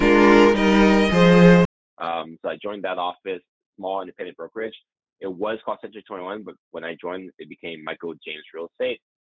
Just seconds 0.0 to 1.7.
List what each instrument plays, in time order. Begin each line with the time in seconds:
0.00 cello G#3, viola D4, violin F4 A#4
0.52 cello G3, viola D#4, violin A#4 D#5
1.10 cello F3, viola G#4, violin C5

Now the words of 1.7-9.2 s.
Um, so I joined that office small independent brokerage. It was called Century 21, but when I joined, it became Michael James Real Estate.